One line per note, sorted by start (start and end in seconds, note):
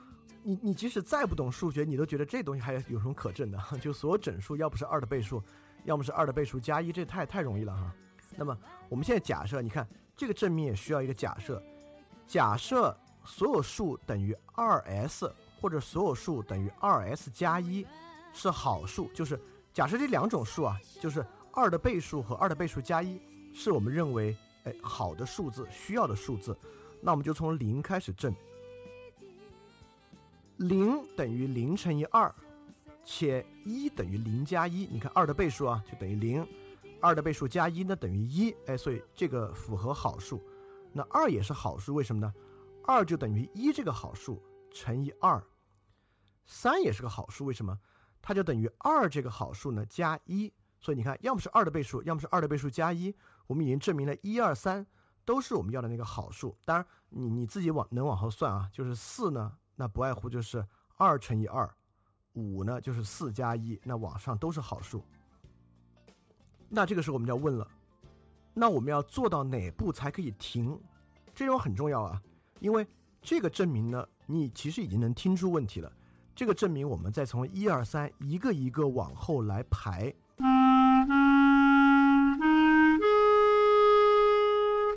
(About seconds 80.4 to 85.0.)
80.40 81.05 C4
81.06 82.36 C#4
82.37 82.98 D#4
82.98 84.94 G#4